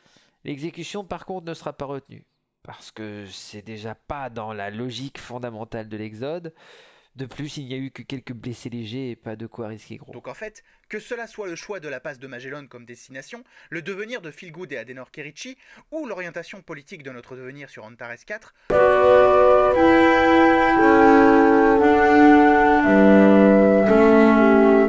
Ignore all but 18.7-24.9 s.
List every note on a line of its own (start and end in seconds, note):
18.70 19.74 B3
18.70 19.76 F#4
18.70 20.75 B4
18.70 19.73 D5
19.74 20.78 E4
19.74 21.78 E4
19.74 21.78 G5
20.75 21.81 C#4
20.75 22.81 A4
21.78 23.84 D4
21.78 22.84 D4
21.78 22.82 F#5
22.82 23.88 G3
22.82 23.86 B4
22.82 24.89 E5
23.86 24.89 A3
23.86 24.89 C#4
23.86 24.37 A4
24.37 24.89 G4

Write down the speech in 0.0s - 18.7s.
L'exécution, par contre, ne sera pas retenue, parce que c'est déjà pas dans la logique fondamentale de l'Exode. De plus, il n'y a eu que quelques blessés légers et pas de quoi risquer gros. Donc en fait, que cela soit le choix de la passe de Magellan comme destination, le devenir de Philgood et Adenor Kerichi, ou l'orientation politique de notre devenir sur Antares 4,